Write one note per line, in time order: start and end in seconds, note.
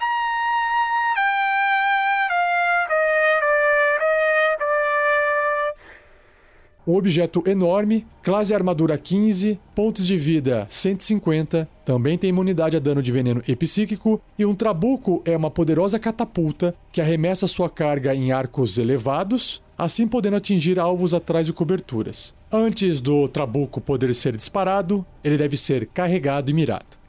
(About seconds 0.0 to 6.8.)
0.00 1.15 A#5
1.15 2.29 G5
2.29 2.87 F5
2.88 3.41 D#5
3.41 3.99 D5
3.99 4.57 D#5
4.59 5.75 D5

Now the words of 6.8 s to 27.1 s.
Um objeto enorme, classe armadura 15, pontos de vida 150, também tem imunidade a dano de veneno e psíquico, e um trabuco é uma poderosa catapulta que arremessa sua carga em arcos elevados, assim podendo atingir alvos atrás de coberturas. Antes do trabuco poder ser disparado, ele deve ser carregado e mirado.